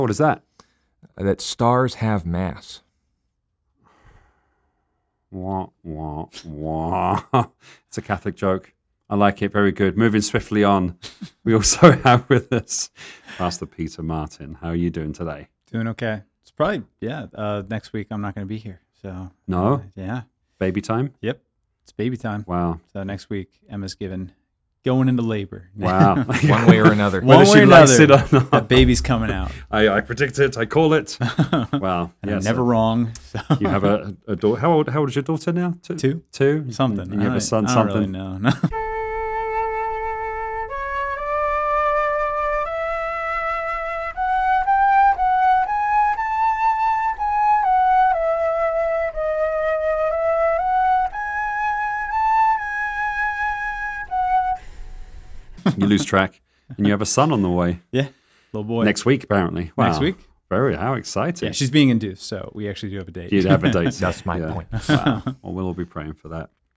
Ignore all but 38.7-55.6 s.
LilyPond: \new Staff \with { instrumentName = "flute" } { \time 4/4 \tempo 4 = 121 a'1 | cis''4 d''2. | e''2. fis''4 | g''4 fis''4 gis''4 a''4~ |
a''4 gis''4 fis''4 e''4~ | e''4 dis''2 e''4 | fis''4 gis''2 a''4 | gis''2. fis''4 | }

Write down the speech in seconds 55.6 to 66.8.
You lose track. And you have a son on the way yeah. Little boy. next week, apparently. Wow. Next week? Very, how exciting. Yeah, she's being induced. So, we actually do have a date. You'd have a date. That's my Yeah. point. Wow. Well, we'll all be praying for that.